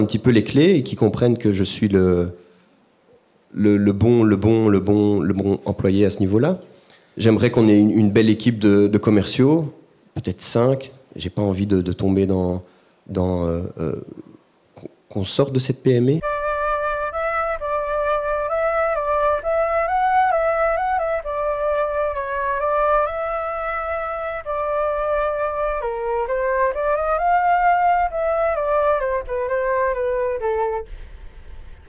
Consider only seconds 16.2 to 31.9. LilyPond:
\new Staff \with { instrumentName = "flute" } { \time 4/4 \tempo 4 = 131 d''2 e''4 d''4~ | d''4 e''4 d''4 e''4 | fis''4 e''4 fis''8 e''8 d''4~ | d''4 cis''4 d''4 e''4~ |
e''2 d''2~ | d''4 ais'4 c''4 d''8 dis''8 | f''2 e''4 d''4 | c''8 b'8 c''4 b'4 a'4 | }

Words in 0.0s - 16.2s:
petit peu les clés et qu'il comprenne que je suis le, bon, le, bon, le, bon, le bon employé à ce niveau-là. J'aimerais qu'on ait une, une belle équipe de commerciaux, peut-être cinq. J'ai pas envie de, tomber dans, dans euh, euh, qu'on- sorte de cette PME